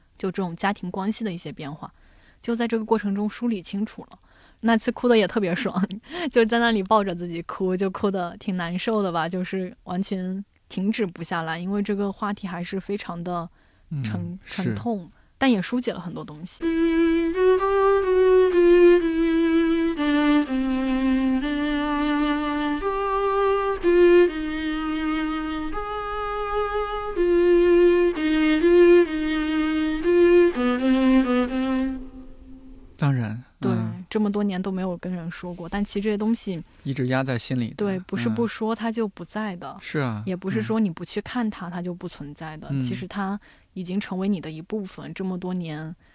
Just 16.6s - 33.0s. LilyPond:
\new Staff \with { instrumentName = "viola" } { \time 4/4 \tempo 4 = 125 e'4. fis'8 g'4 fis'4 | f'4 e'2 d'4 | c'2 d'2~ | d'4 g'2 f'4 |
dis'2. gis'4~ | gis'2 f'2 | dis'4 f'4 dis'2 | f'4 b8 c'4 b8 c'4 | }